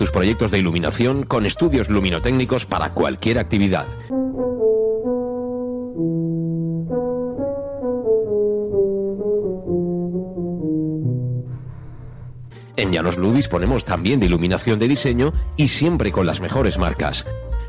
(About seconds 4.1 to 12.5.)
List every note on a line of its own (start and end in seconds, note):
4.10 4.33 C4
4.36 4.58 B3
4.58 5.03 A3
5.03 5.94 B3
5.94 6.87 E3
6.89 7.35 B3
7.37 7.81 C#4
7.81 8.03 B3
8.03 8.25 A3
8.25 8.71 G#3
8.71 9.17 G3
9.19 9.42 G#3
9.42 9.66 F#3
9.67 10.12 F3
10.12 10.35 F#3
10.35 10.58 F3
10.58 11.02 D#3
11.02 11.48 B2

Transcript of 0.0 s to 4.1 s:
tus proyectos de iluminación con estudios luminotécnicos para cualquier actividad.